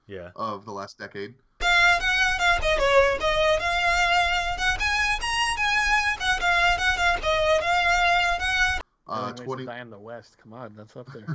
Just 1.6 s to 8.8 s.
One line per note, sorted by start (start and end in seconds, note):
1.61 1.99 F5
1.99 2.38 F#5
2.38 2.58 F5
2.62 2.78 D#5
2.78 3.18 C#5
3.20 3.59 D#5
3.59 4.57 F5
4.57 4.77 F#5
4.79 5.19 G#5
5.21 5.57 A#5
5.57 6.17 G#5
6.20 6.40 F#5
6.40 6.78 F5
6.78 6.97 F#5
6.97 7.17 F5
7.22 7.61 D#5
7.61 8.39 F5
8.39 8.79 F#5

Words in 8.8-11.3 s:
Uh, twenty. Die in the West. Come on, that's up there.